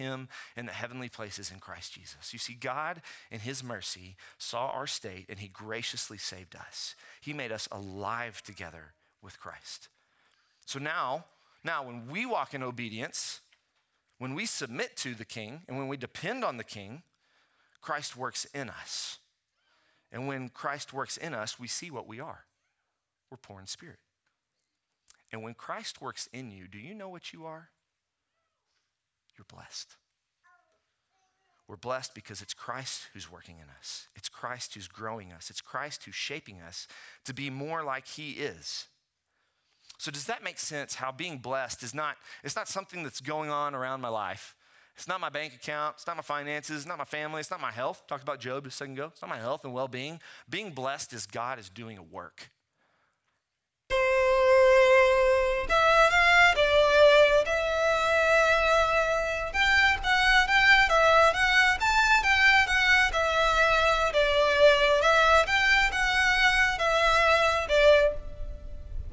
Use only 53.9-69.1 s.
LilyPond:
\new Staff \with { instrumentName = "violin" } { \time 4/4 \tempo 4 = 135 c''1 | e''4 f''4 d''2 | e''1~ | e''8. g''4 fis''4 g''4 e''16~ |
e''8. fis''4 a''4 g''4 fis''16~ | fis''8. e''2~ e''16 d''4~ | d''4 e''4 g''4 fis''4~ | fis''4 e''2 d''4 | }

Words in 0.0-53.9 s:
him in the heavenly places in Christ Jesus. You see, God, in his mercy, saw our state and he graciously saved us. He made us alive together with Christ. So now, now when we walk in obedience, when we submit to the king and when we depend on the king, Christ works in us. And when Christ works in us, we see what we are. We're poor in spirit. And when Christ works in you, do you know what you are? You're blessed. We're blessed because it's Christ who's working in us. It's Christ who's growing us. It's Christ who's shaping us to be more like he is. So does that make sense how being blessed is not it's not something that's going on around my life. It's not my bank account, it's not my finances, it's not my family, it's not my health. Talked about Job a second ago. It's not my health and well-being. Being blessed is God is doing a work.